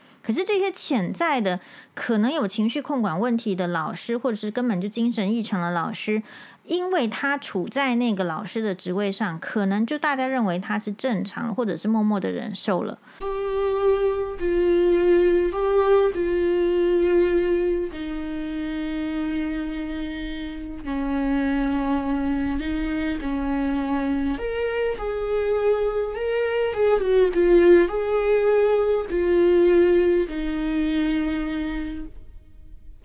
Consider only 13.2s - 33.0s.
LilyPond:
\new Staff \with { instrumentName = "viola" } { \time 4/4 \tempo 4 = 102 g'2 f'2 | g'4 f'2. | dis'1~ | dis'4 cis'2. |
dis'4 cis'2 ais'4 | gis'2 ais'4 gis'8 fis'8 | f'4 gis'2 f'4~ | f'4 dis'2. | }